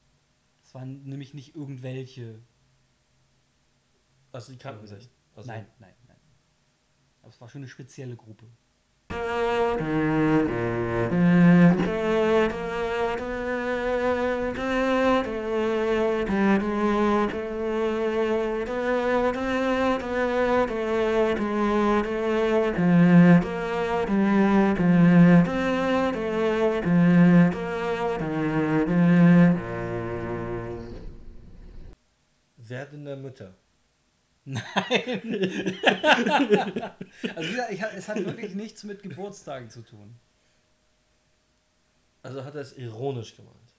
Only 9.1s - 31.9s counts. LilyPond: \new Staff \with { instrumentName = "cello" } { \time 4/4 \tempo 4 = 88 ais4 dis4 ais,4 f4 | a4 ais4 b2 | c'4 a4. g8 gis4 | a2 b4 c'4 |
b4 a4 gis4 a4 | f4 ais4 g4 f4 | c'4 a4 f4 ais4 | dis4 f4 ais,2 | }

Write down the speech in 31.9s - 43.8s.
Werdende Mütter. Nein. also wie gesagt, es hat wirklich nichts mit Geburtstagen zu tun. Also hat er es ironisch gemeint.